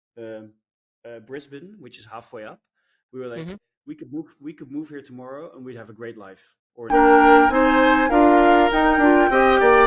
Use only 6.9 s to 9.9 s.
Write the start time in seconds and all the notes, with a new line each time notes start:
6.90 A#3 D4 A#4 G5
7.48 C4 D#4 C5 G#5
8.09 D4 F4 A#4 F5
8.71 D#4 G5
8.97 D4 F4
9.30 C4 G4 D#5
9.60 A#3 D5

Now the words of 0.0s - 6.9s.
um, uh, Brisbane, which is halfway up. We were like. Mm-hmm we could move we could move here tomorrow and we'd have a great life or